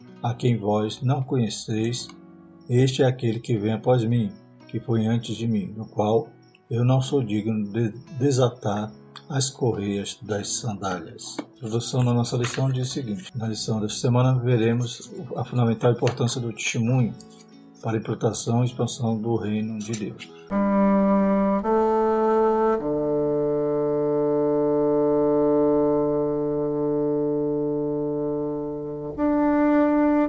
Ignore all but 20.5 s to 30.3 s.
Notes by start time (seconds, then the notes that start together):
20.50 G3
21.62 A3
22.79 D3
29.16 D4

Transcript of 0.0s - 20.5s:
a quem vós não conheceis. Este é aquele que vem após mim, que foi antes de mim, no qual eu não sou digno de desatar as correias das sandálias. A introdução na nossa lição diz o seguinte: na lição desta semana veremos a fundamental importância do testemunho para a implantação e expansão do reino de Deus.